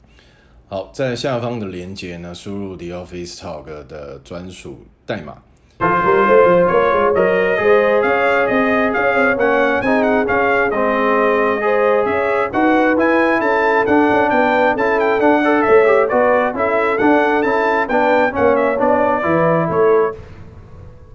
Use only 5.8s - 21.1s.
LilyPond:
<<
  \new Staff \with { instrumentName = "trumpet" } { \time 4/4 \tempo 4 = 134 c''2 cis''4 dis''4~ | dis''4 f''4 dis''4 f''4 | fis''4 gis''8 fis''8 f''4 dis''4~ | dis''2 e''4 fis''4 |
gis''4 a''4 fis''4 g''4 | a''8 g''8 fis''4 e''4 d''4 | e''4 fis''4 a''4 g''4 | fis''8 e''8 d''2 cis''4 | }
  \new Staff \with { instrumentName = "horn" } { \time 4/4 a'8 ais'8 c''4 cis''2 | c''4 cis''4 dis''4 cis''4~ | cis''4 gis'2.~ | gis'4 c''4 cis''4 b'4~ |
b'4 a'2 b'4 | a'4. d''8 cis''4 b'4 | a'2. b'4 | cis''2 b'4 a'4 | }
  \new Staff \with { instrumentName = "trombone" } { \time 4/4 f'2. ais'4 | gis'1 | cis'4 dis'4 cis'4 c'4~ | c'4 gis'2 fis'4 |
e'2 d'2 | e'4 d'8 a'4 g'8 fis'4 | e'4 d'4 e'4 d'4 | cis'4 d'4 e'2 | }
  \new Staff \with { instrumentName = "tuba" } { \time 4/4 f8 g8 a8 f8 ais8 gis8 fis4 | gis4 cis'4 c'4 cis'8 c'8 | ais4 c'4 cis'4 gis4~ | gis2 cis'4 dis'4 |
e'4 cis'4 d'8 cis'8 b4 | cis'4 d'4 a4 b4 | cis'4 d'4 cis'4 b4 | ais4 b4 e4 a4 | }
>>